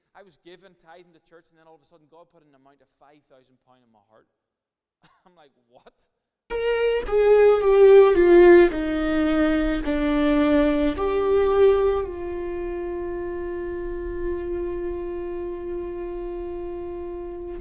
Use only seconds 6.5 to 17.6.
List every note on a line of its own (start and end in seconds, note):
6.50 7.03 A#4
7.07 7.61 G#4
7.61 8.14 G4
8.14 8.70 F4
8.70 9.81 D#4
9.84 10.95 D4
10.96 12.04 G4
12.04 17.60 F4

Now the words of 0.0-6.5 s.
I was given tithing to church, and then all of a sudden, God put an amount of £5,000 in my heart. I'm like, what?